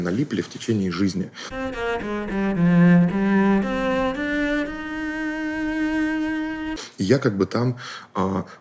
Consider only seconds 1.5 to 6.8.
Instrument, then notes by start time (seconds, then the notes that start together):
cello
1.50 C4
1.73 A#3
2.01 G#3
2.30 G3
2.55 F3
3.11 G3
3.62 C4
4.15 D4
4.66 D#4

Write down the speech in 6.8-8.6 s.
И я как бы там э,